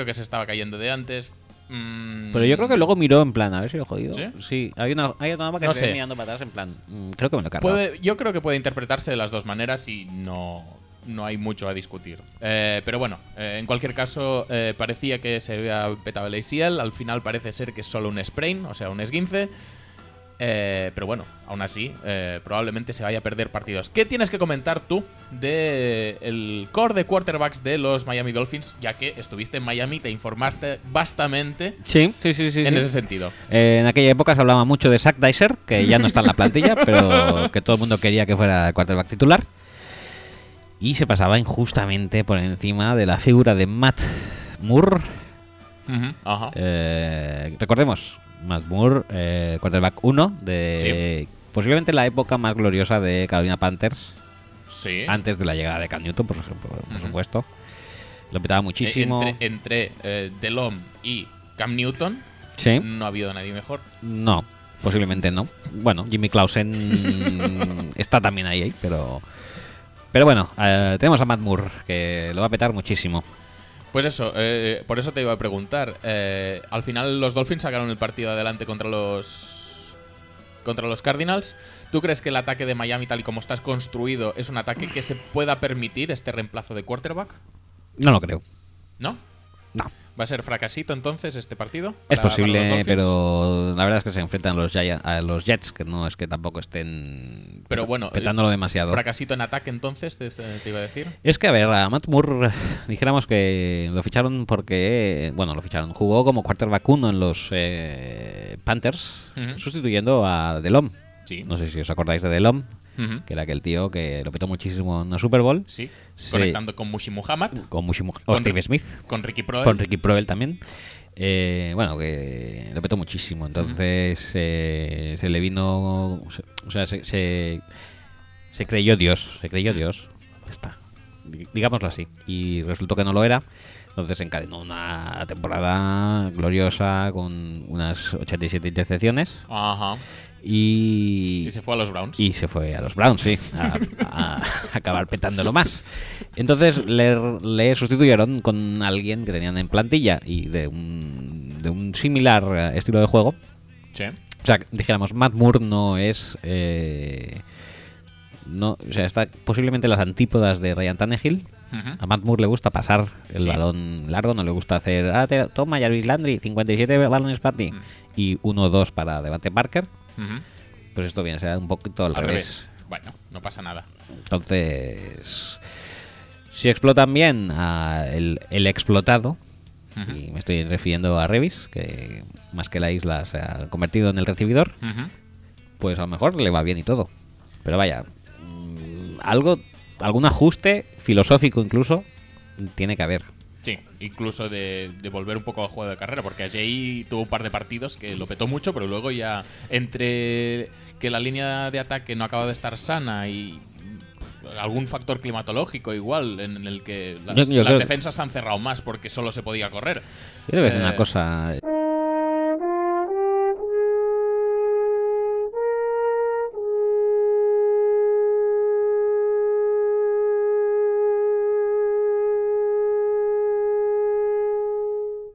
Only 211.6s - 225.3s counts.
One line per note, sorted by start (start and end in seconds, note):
211.63 212.59 D#4
212.59 213.06 F4
213.06 213.55 G4
213.58 215.53 G#4
215.53 216.51 A#4
216.53 225.34 G#4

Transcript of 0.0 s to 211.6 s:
que se estaba cayendo de antes. Mm, Pero yo creo que luego miró en plan, a ver si lo he jodido. ¿Sí? hay una, hay una que No se mirando para atrás en plan, mm, creo que me lo he. Puede, yo creo que puede interpretarse de las dos maneras y no, no hay mucho a discutir. Eh, pero bueno, eh, en cualquier caso, eh, parecía que se había petado el ACL. Al final parece ser que es solo un sprain, o sea, un esguince. Eh, pero bueno, aún así, eh, probablemente se vaya a perder partidos. ¿Qué tienes que comentar tú de el core de quarterbacks de los Miami Dolphins? Ya que estuviste en Miami, te informaste bastante Sí, sí, sí, sí. en sí. ese sentido. Eh, en aquella época se hablaba mucho de Zach Dyser, que ya no está en la plantilla, pero que todo el mundo quería que fuera el quarterback titular. Y se pasaba injustamente por encima de la figura de Matt Moore. Eh, recordemos, Matt Moore, eh, quarterback 1 de posiblemente la época más gloriosa de Carolina Panthers, sí. antes de la llegada de Cam Newton, por ejemplo, por supuesto. Lo petaba muchísimo. Entre, entre eh, Delhomme y Cam Newton Sí. no ha habido nadie mejor. No, posiblemente no. Bueno, Jimmy Clausen está también ahí, ahí, pero. Pero bueno, eh, tenemos a Matt Moore, que lo va a petar muchísimo. Pues eso, eh, por eso te iba a preguntar. eh, al final los Dolphins sacaron el partido adelante contra los contra los Cardinals. ¿Tú crees que el ataque de Miami tal y como estás construido es un ataque que se pueda permitir este reemplazo de quarterback? No lo creo. ¿No? No. ¿Va a ser fracasito entonces este partido? Es para- posible, pero la verdad es que se enfrentan los Giants- a los Jets, que no es que tampoco estén Pero bueno, petándolo demasiado. Fracasito en ataque entonces, te, te iba a decir. Es que, a ver, a Matt Moore, dijéramos que lo ficharon porque, bueno, lo ficharon, jugó como quarterback 1 en los eh, Panthers, sustituyendo a Delhomme. Sí. No sé si os acordáis de Ujú. que era aquel tío que lo petó muchísimo en la Super Bowl. Sí. Sí. Conectando con Mushi Muhammad, Con muchísimo, o Con- Steve Smith, con Ricky Proel. con Ricky Proel también. Eh, bueno, que lo petó muchísimo. Entonces eh, se le vino. o sea, se, se, se creyó Dios. Se creyó Dios. Está. di- digámoslo así. Y resultó que no lo era. Entonces encadenó una temporada gloriosa con unas 87 intercepciones Ajá. Y, Y se fue a los Browns. y se fue a los Browns, sí, a, a acabar petándolo más. Entonces le, le sustituyeron con alguien que tenían en plantilla y de un, de un similar eh, estilo de juego. Sí. O sea, dijéramos, Matt Moore no es... eh, no, o sea, está posiblemente en las antípodas de Ryan Tannehill. A Matt Moore le gusta pasar el Sí. balón largo, no le gusta hacer. Ah, te- toma, Jarvis Landry, 57 balones para ti. Mm. Y 1-2 para Devante Parker. Pues esto viene a ser un poquito al, Al revés. revés. Bueno, no pasa nada. Entonces, si explotan bien a el, el explotado, y me estoy refiriendo a Revis, que más que la isla se ha convertido en el recibidor, pues a lo mejor le va bien y todo. Pero vaya, mm, algo, algún ajuste filosófico incluso tiene que haber. Sí, incluso de, de volver un poco al juego de carrera, porque Jay tuvo un par de partidos que lo petó mucho, pero luego ya entre que la línea de ataque no acaba de estar sana y algún factor climatológico igual en el que las, Yo- yo las creo- defensas se han cerrado más porque solo se podía correr. Yo decir Eh, una cosa,